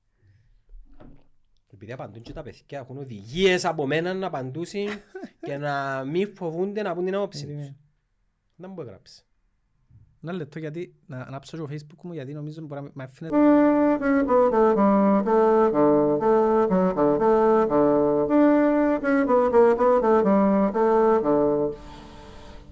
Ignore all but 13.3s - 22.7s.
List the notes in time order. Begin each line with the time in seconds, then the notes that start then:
13.30 D4
13.99 C#4
14.26 B3
14.50 A3
14.75 G3
15.24 A3
15.71 D3
16.19 A3
16.69 F#3
16.95 D3
17.18 A3
17.68 D3
18.28 D4
19.01 C#4
19.26 B3
19.51 A#3
19.77 B3
20.01 A3
20.23 G3
20.73 A3
21.21 D3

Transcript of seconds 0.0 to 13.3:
Επειδή απαντούν και τα παιδιά έχουν οδηγίες από μένα να απαντούσουν και να μην φοβούνται να πούν την άποψη τους. Περίμενε. Δεν μου έγραψε. Ένα λεπτό γιατί, να ανάψω και το facebook μου γιατί νομίζω μπορεί να με αφήνει